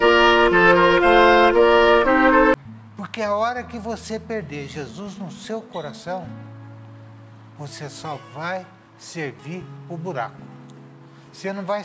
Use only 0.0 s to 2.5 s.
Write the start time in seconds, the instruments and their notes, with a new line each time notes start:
0.00 bassoon A#3, clarinet F4, oboe A#4, flute D5
0.50 bassoon F3, oboe A4, flute C5
0.74 oboe A#4
1.00 bassoon A3, oboe C5, flute F5
1.52 bassoon A#3, oboe A#4, flute D5
2.04 bassoon C4, clarinet D#4, oboe G4, flute C5
2.31 oboe A4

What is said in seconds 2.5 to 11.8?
porque a hora que você perder Jesus no seu coração, você só vai servir o buraco. Você não vai